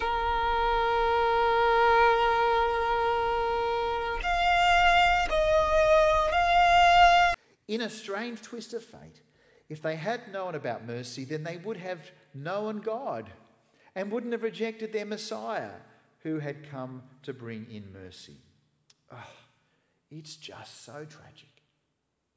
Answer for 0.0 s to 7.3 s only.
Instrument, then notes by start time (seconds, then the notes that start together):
violin
0.00 A#4
4.22 F5
5.29 D#5
6.32 F5